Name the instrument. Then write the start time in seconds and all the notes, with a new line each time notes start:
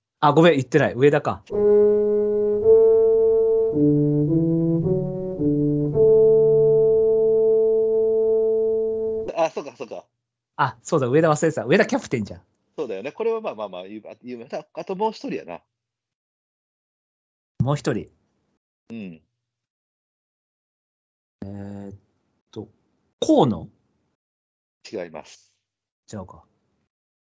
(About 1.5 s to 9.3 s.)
tuba
1.51 G#3
2.61 A3
3.72 D3
4.27 E3
4.83 F#3
5.37 D3
5.93 A3